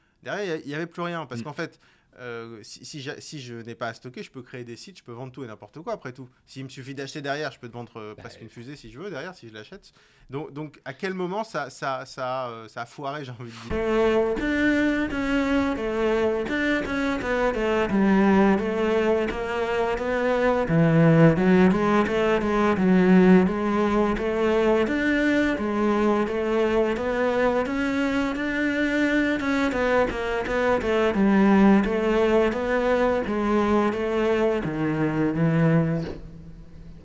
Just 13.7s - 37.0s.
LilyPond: \new Staff \with { instrumentName = "cello" } { \time 4/4 \tempo 4 = 86 a4 d'4 cis'4 a4 | d'8 cis'8 b8 a8 g4 a4 | ais4 b4 e4 fis8 gis8 | a8 gis8 fis4 gis4 a4 |
d'4 gis4 a4 b4 | cis'4 d'4. cis'8 b8 ais8 | b8 a8 g4 a4 b4 | gis4 a4 dis4 e4 | }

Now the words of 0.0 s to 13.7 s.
derrière, il n'y avait plus rien. Parce mm. qu'en fait, si, si, je n'ai pas à stocker, je peux créer des sites, je peux vendre tout et n'importe quoi après tout. S'il me suffit d'acheter derrière, je peux te vendre bah, presque une fusée si je veux derrière, si je l'achète. Donc, donc, à quel moment ça, ça, ça, euh, ça a foiré, j'ai envie de